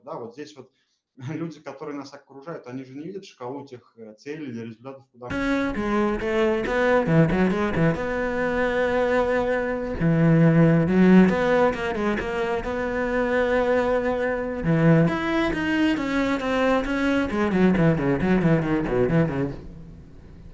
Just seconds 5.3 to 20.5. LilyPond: \new Staff \with { instrumentName = "cello" } { \time 4/4 \tempo 4 = 135 cis'4 gis4 a4 b4 | e8 fis8 gis8 e8 b2~ | b2~ b8 e4.~ | e8 fis4 b4 ais8 gis8 ais8~ |
ais8 b2.~ b8~ | b4 e4 e'4 dis'4 | cis'4 c'4 cis'4 gis8 fis8 | e8 cis8 fis8 e8 dis8 b,8 e8 cis8 | }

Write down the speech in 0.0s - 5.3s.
Да, вот здесь вот люди, которые нас окружают, они же не видят шкалу тех э, целей или результатов, куда